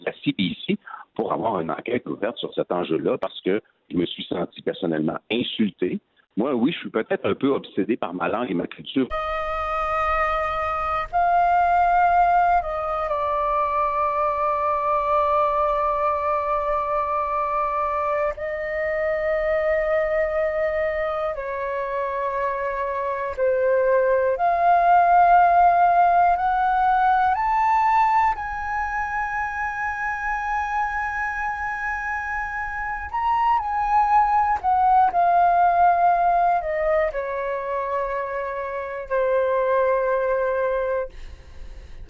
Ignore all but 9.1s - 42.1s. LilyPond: \new Staff \with { instrumentName = "flute" } { \time 4/4 \tempo 4 = 60 dis''2 f''4. dis''8 | d''1~ | d''4~ d''16 dis''2~ dis''8.~ | dis''16 cis''2 c''4 f''8.~ |
f''4~ f''16 fis''4 a''4 gis''8.~ | gis''1 | ais''8 gis''4 fis''8 f''4. dis''8 | cis''2 c''2 | }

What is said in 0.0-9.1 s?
la CBC pour avoir une enquête ouverte sur cet enjeu-là parce que je me suis senti personnellement insulté. Moi, oui, je suis peut-être un peu obsédé par ma langue et ma culture.